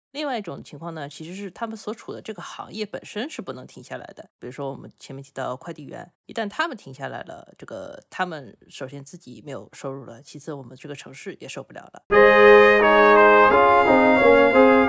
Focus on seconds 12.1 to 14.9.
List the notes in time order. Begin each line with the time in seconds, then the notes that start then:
12.10 G#3 G#4 C5 D#5
12.80 D#4 G#4 C#5
13.16 C5
13.49 C#4 F4 F5
13.86 C4 D#4
14.15 A#3 C#5
14.22 C#4
14.51 C4 G#4 C5